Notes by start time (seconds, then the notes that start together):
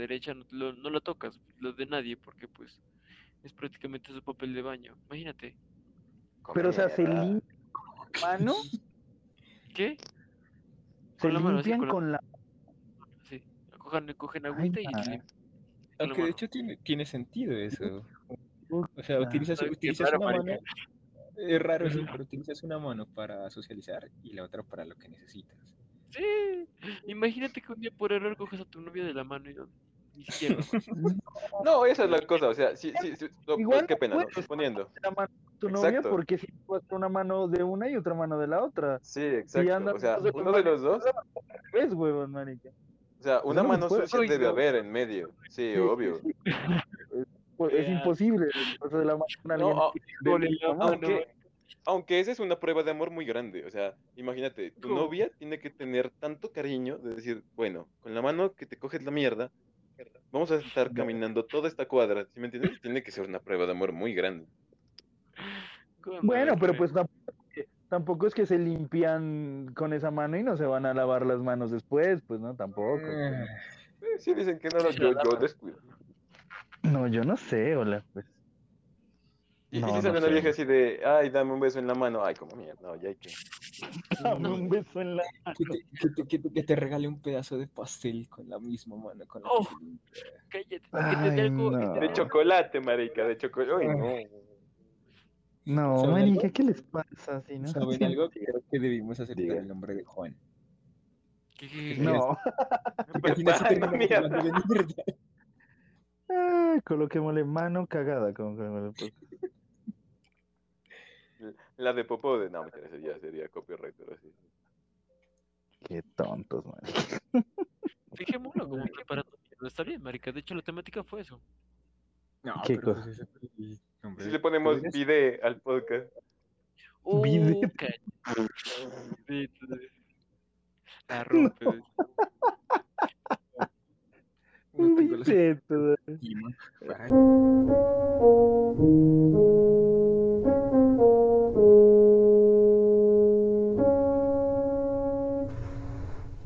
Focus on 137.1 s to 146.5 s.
137.10 C4
137.67 C#4
138.20 A#3
138.78 D#3
139.32 G#3
140.44 C#4
140.71 C4
140.97 A#3
141.54 G#3
143.77 C#4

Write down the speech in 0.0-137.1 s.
derecha no, lo, no la tocas, lo de nadie, porque pues es prácticamente su papel de baño. Imagínate. Pero, o sea, se limpian con la mano, ¿Qué? se Con la mano, así, con la- con la... Sí. Cogen, cogen Ay, agüita y limpian. Aunque de hecho tiene, tiene sentido eso. O sea, utilizas, utilizas una mano. Es raro, sí, pero utilizas una mano para socializar y la otra para lo que necesitas. Sí. Imagínate que un día por error coges a tu novia de la mano y no, ni siquiera. No, esa es la cosa. O sea, sí, sí, sí, no, Igual qué pena, ¿no? puedes. Suponiendo. la mano de tu novia Exacto. porque si hacer una mano de una y otra mano de la otra. Sí, exacto. O sea, uno de los dos. ¿Ves, huevón, marica? O sea, una No, mano pues, sucia oye, debe haber en medio. Sí, obvio. Pues es imposible. O sea, de la alguien No, a- de Gol en la la mano. mano. aunque, aunque esa es una prueba de amor muy grande. O sea, imagínate, tu ¿Cómo? novia tiene que tener tanto cariño de decir, bueno, con la mano que te coges la mierda, vamos a estar caminando toda esta cuadra. ¿Sí me entiendes? Tiene que ser una prueba de amor muy grande. ¿Cómo Bueno, no, pero pues tampoco, es que- tampoco es que se limpian con esa mano y no se van a lavar las manos después, pues no, tampoco. Ah, Eh, sí dicen que no, yo, yo descuido. No, yo no sé, hola, pues. Y, y No, si no sale una sé. vieja así de, ay, dame un beso en la mano. Ay, como mierda, no, ya hay que. Dame un beso en la que, te, que, te, que te- que te regale un pedazo de pastel con la misma mano. Con la Oh. Cállate, que te Ay, dé algo. no. De chocolate, marica, de chocolate. Uy, no. No, ¿Saben marica, algo? ¿qué les pasa? Así, no? ¿Saben algo? Creo que debimos aceptar Diga. el nombre de Juan. que- No, Ay, coloquémosle mano cagada. Como que- La de popó de. No, sería, sería copyright, pero sí. Qué tontos, man. Fijémoslo como preparando. Está bien, marica. De hecho, la temática fue eso. No, ¿Qué pero cosa? pues. Si le ponemos video al podcast. Bidet. La rompe. No tengo la para